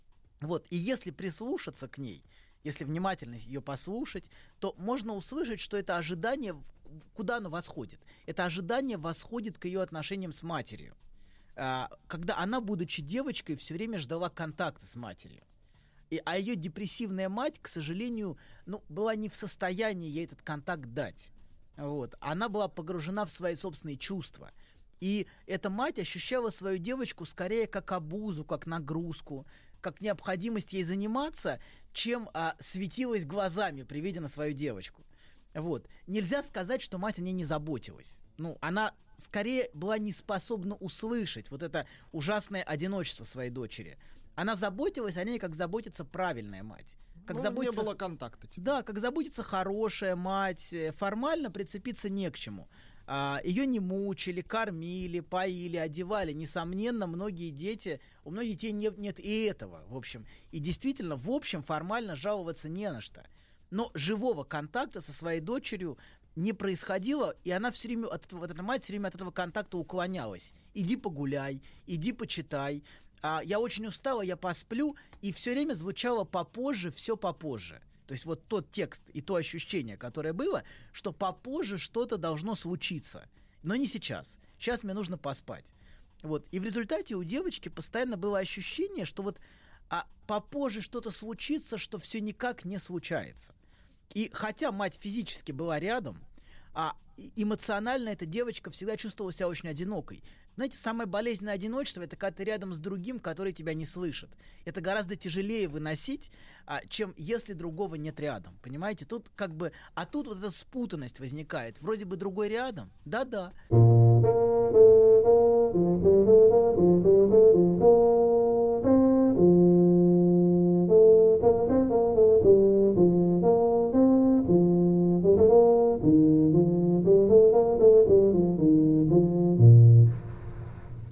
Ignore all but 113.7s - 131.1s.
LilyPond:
\new Staff \with { instrumentName = "tuba" } { \time 4/4 \tempo 4 = 117 ais,4 ais4 a4 ais4 | f8 g8 a8 ais8 f8 g8 a8 f8 | ais2 c'4 f4~ | f2 a4 ais8 c'8 |
ais8 a8 g4 f4 ais4 | c'4 f4. g16 a16 ais4 | dis4 f4 g8 a8 ais8 a8 | g8 f8 dis4 f4 ais,4 | }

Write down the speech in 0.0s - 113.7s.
Вот, и если прислушаться к ней, если внимательно ее послушать, то можно услышать, что это ожидание, куда оно восходит? Это ожидание восходит к ее отношениям с матерью. А, когда она, будучи девочкой, все время ждала контакта с матерью. И, а ее депрессивная мать, к сожалению, ну, была не в состоянии ей этот контакт дать. Вот. Она была погружена в свои собственные чувства. И эта мать ощущала свою девочку скорее как обузу, как нагрузку, как необходимость ей заниматься, чем а, светилась глазами при виде на свою девочку. Вот. Нельзя сказать, что мать о ней не заботилась. Ну, она скорее была не способна услышать вот это ужасное одиночество своей дочери. Она заботилась о ней, как заботится правильная мать. Как Ну, заботится... Не было контакта. типа. Да, как заботится хорошая мать, э, формально прицепиться не к чему. А, ее не мучили, кормили, поили, одевали. Несомненно, многие дети, у многих детей нет, нет и этого, в общем. И действительно, в общем, формально жаловаться не на что. Но живого контакта со своей дочерью не происходило, и она все время, от этого, вот эта мать все время от этого контакта уклонялась. Иди погуляй, иди почитай. А, я очень устала, я посплю, и все время звучало попозже, все попозже. То есть вот тот текст и то ощущение, которое было, что попозже что-то должно случиться. Но не сейчас. Сейчас мне нужно поспать. Вот. И в результате у девочки постоянно было ощущение, что вот а попозже что-то случится, что все никак не случается. И хотя мать физически была рядом, а эмоционально эта девочка всегда чувствовала себя очень одинокой. Знаете, самое болезненное одиночество это когда ты рядом с другим, который тебя не слышит. Это гораздо тяжелее выносить, а, чем если другого нет рядом. Понимаете, тут как бы, а тут вот эта спутанность возникает. Вроде бы другой рядом, да-да,